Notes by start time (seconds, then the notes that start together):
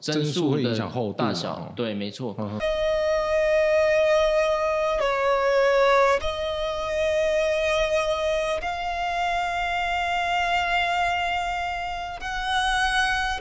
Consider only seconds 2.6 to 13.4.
2.60 D#5
4.99 C#5
6.21 D#5
8.61 F5
12.20 F#5